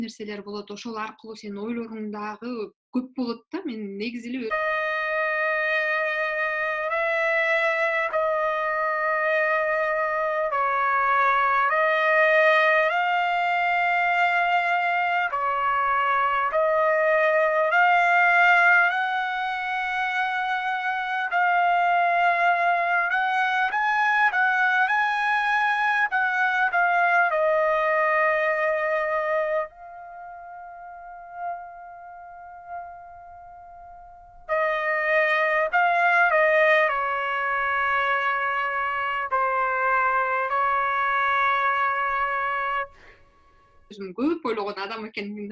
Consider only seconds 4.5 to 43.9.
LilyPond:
\new Staff \with { instrumentName = "trumpet" } { \time 4/4 \tempo 4 = 50 dis''2 e''4 dis''4~ | dis''4 cis''4 dis''4 f''4~ | f''4 cis''4 dis''4 f''4 | fis''2 f''4. fis''8 |
gis''8 fis''8 gis''4 fis''8 f''8 dis''4~ | dis''4 f''2.~ | f''4 dis''4 f''8 dis''8 cis''4~ | cis''4 c''4 cis''2 | }